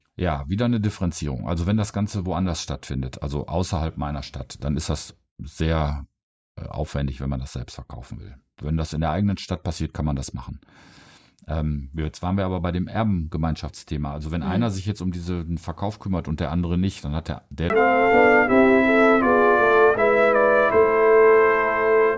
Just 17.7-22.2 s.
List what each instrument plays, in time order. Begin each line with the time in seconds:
17.70 tuba A3, trombone C4, horn A4, trumpet F5
18.11 tuba B3, trombone D4
18.46 tuba C4, trombone E4, horn G4, trumpet E5
18.85 horn A4
19.20 tuba B3, trombone F4, horn G#4, trumpet D5
19.58 tuba A3, horn A4
19.95 tuba G#3, trombone E4, horn B4, trumpet E5
20.33 trumpet D5
20.71 tuba A3, horn A4, trumpet C5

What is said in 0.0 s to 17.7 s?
Ja, wieder eine Differenzierung. Also wenn das Ganze woanders stattfindet, also außerhalb meiner Stadt, dann ist das sehr äh, aufwendig, wenn man das selbst verkaufen will. Wenn das in der eigenen Stadt passiert, kann man das machen. Ähm, jetzt waren wir aber bei dem Erbengemeinschaftsthema. Also wenn mhm. einer sich jetzt um diesen Verkauf kümmert und der andere nicht, dann hat der, der,